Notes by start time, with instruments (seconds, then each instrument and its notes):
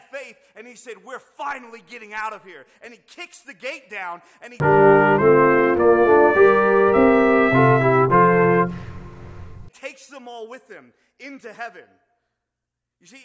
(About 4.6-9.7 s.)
4.60 tuba G3, trombone D4, horn G4, trumpet A#4
5.17 tuba A3, trombone C4, horn F4, trumpet C5
5.76 tuba A#3, trombone A#3, trumpet D5
6.04 tuba A3, trombone D4
6.35 tuba G3, trombone G4, horn A#4
6.93 tuba C4, trumpet E5
7.51 tuba C3, trombone F4, horn A4
7.80 trombone E4, horn G4
8.09 tuba F3, trombone F4, horn A4, trumpet C5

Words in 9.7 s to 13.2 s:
takes them all with him into heaven. You see,